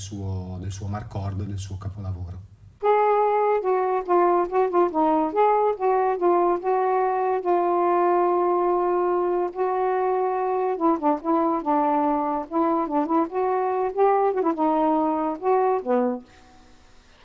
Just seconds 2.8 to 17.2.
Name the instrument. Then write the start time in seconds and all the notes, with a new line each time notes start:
saxophone
2.82 G#4
3.61 F#4
4.05 F4
4.48 F#4
4.69 F4
4.91 D#4
5.33 G#4
5.76 F#4
6.17 F4
6.59 F#4
7.40 F4
9.52 F#4
10.77 E4
10.98 D4
11.21 E4
11.62 D4
12.48 E4
12.87 D4
13.05 E4
13.29 F#4
13.92 G4
14.33 F#4
14.42 E4
14.54 D#4
15.39 F#4
15.82 B3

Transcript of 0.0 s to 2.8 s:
suo, del suo Marcord, del suo capolavoro.